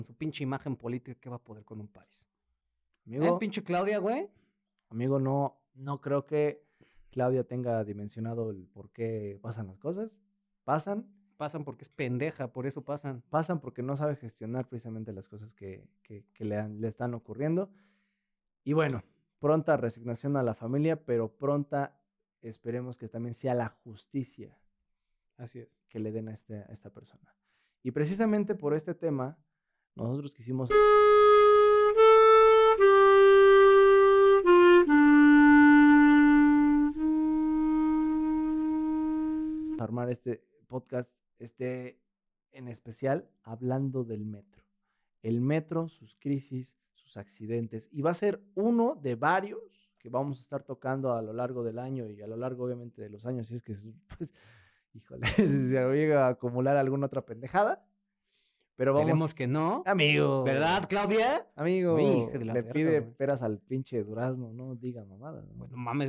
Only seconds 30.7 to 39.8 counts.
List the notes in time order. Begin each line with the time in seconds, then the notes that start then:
30.70 G#4
31.94 A4
32.78 G4
34.43 F4
34.85 D4
36.91 D#4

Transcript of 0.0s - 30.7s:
su pinche imagen política que va a poder con un país. ¿Eh, Amigo, pinche Claudia, güey? amigo, no, no creo que Claudia tenga dimensionado el por qué pasan las cosas. Pasan, Pasan porque es pendeja, por eso pasan. pasan porque no sabe gestionar precisamente las cosas que, que- que le, han- le están ocurriendo. Y bueno, pronta resignación a la familia, pero pronta esperemos que también sea la justicia Así es. que le den a, este- a esta persona. Y precisamente por este tema, nosotros quisimos